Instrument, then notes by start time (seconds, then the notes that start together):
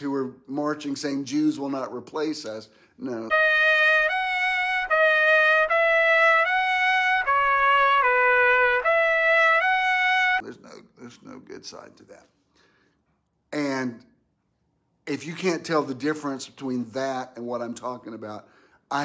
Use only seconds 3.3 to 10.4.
trumpet
3.30 D#5
4.08 F#5
4.89 D#5
5.69 E5
6.45 F#5
7.25 C#5
8.02 B4
8.83 E5
9.60 F#5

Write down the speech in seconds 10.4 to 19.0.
there's no, there's no good side to that. And if you can't tell the difference between that and what I'm talking about, I